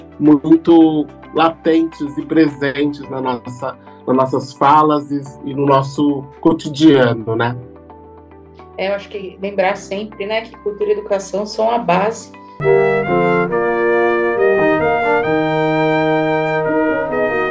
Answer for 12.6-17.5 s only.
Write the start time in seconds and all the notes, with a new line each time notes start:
12.60 G3 A#3 G4 E5
13.03 F3 C4 A4 F5
13.48 A#3 F4 D5
14.35 G3 G4 D#5
14.57 D#3 D#4
14.79 A#3 A#4 F5
15.04 D4
15.23 D#3 D#4 G5
16.64 D#4 A#4
16.89 C#4
17.08 B3 G#4 D#5
17.29 A#3 F#4